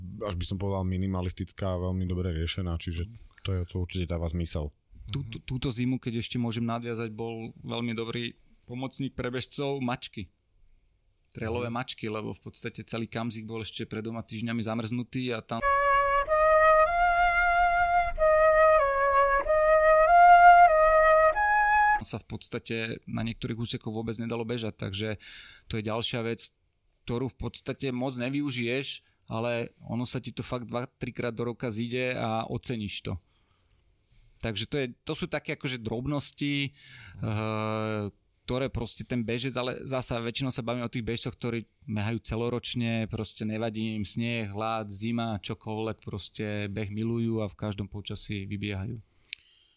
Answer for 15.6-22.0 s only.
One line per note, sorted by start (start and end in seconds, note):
15.61 16.25 C#5
16.27 16.85 D#5
16.85 18.13 F5
18.17 18.78 D#5
18.78 19.42 C#5
19.45 20.07 D#5
20.07 20.67 F5
20.67 21.31 D#5
21.34 21.98 G#5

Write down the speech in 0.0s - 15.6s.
až by som povedal, minimalistická a veľmi dobre riešená, čiže to, je, to určite dáva zmysel. Tú, túto zimu, keď ešte môžem nadviazať, bol veľmi dobrý pomocník pre bežcov mačky trelové mačky, lebo v podstate celý kamzik bol ešte pred doma týždňami zamrznutý a tam